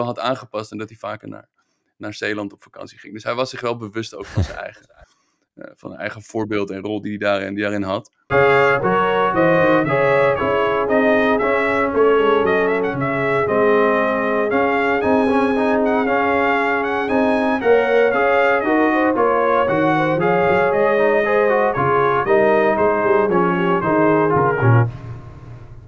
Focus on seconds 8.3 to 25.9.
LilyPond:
<<
  \new Staff \with { instrumentName = "trumpet" } { \time 4/4 \tempo 4 = 116 f''4 cis''4 dis''4 e''4 | cis''4 dis''4 e''4 cis''4 | dis''8 e''16 fis''16 e''4 dis''2 | f''4 gis''4. fis''8 f''4~ |
f''8 fis''8 gis''4 fis''4 f''4 | dis''4 cis''4 fis''4 f''4 | dis''2 cis''4 dis''4 | c''4 cis''4 c''4 ais'4 | }
  \new Staff \with { instrumentName = "horn" } { \time 4/4 cis''4 ais'4 c''4 cis''4 | gis'2. a'4~ | a'4 gis'2.~ | gis'1~ |
gis'2 cis''2 | ais'8 c''8 cis''4. c''8 cis''4~ | cis''4 c''4 gis'4 ais'4 | gis'4. g'8 gis'4. g'16 f'16 | }
  \new Staff \with { instrumentName = "trombone" } { \time 4/4 gis'4 fis'2 gis'4 | e'4 dis'4 cis'2~ | cis'2 c'2 | cis'4 dis'8 cis'8 dis'4 cis'4~ |
cis'4 dis'4 ais'4 gis'4 | fis'4 f'4 fis'4 gis'4~ | gis'8 dis'8 gis'8 fis'8 f'4 dis'4~ | dis'4 cis'4 dis'4 f'8 cis'8 | }
  \new Staff \with { instrumentName = "tuba" } { \time 4/4 cis4 fis4 e8 dis8 cis4 | cis'4 c'4 cis'4 a8 gis8 | fis4 cis4 gis2 | cis'4 c'2 cis'4~ |
cis'4 c'4 ais4 cis'4 | dis'4 ais4 dis4 f8 fis8 | gis2 cis4 g4 | gis8 g8 f4 dis4 cis8 ais,8 | }
>>